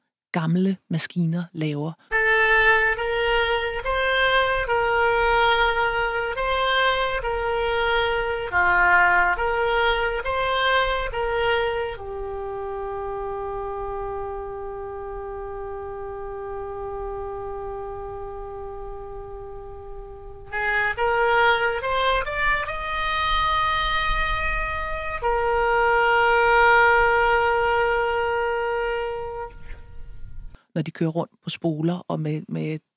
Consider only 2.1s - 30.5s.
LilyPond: \new Staff \with { instrumentName = "oboe" } { \time 4/4 \tempo 4 = 70 a'4 ais'4 c''4 ais'4~ | ais'4 c''4 ais'4. f'8~ | f'8 ais'4 c''4 ais'4 g'8~ | g'1~ |
g'1~ | g'4. gis'8 ais'4 c''8 d''8 | dis''2. ais'4~ | ais'1 | }